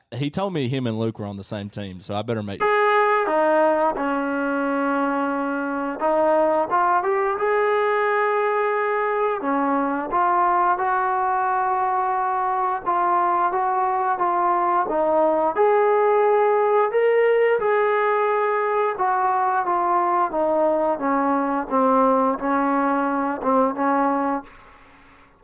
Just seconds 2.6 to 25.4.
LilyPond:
\new Staff \with { instrumentName = "trombone" } { \time 4/4 \tempo 4 = 88 gis'4 dis'4 cis'2~ | cis'4 dis'4 f'8 g'8 gis'4~ | gis'2 cis'4 f'4 | fis'2. f'4 |
fis'4 f'4 dis'4 gis'4~ | gis'4 ais'4 gis'2 | fis'4 f'4 dis'4 cis'4 | c'4 cis'4. c'8 cis'4 | }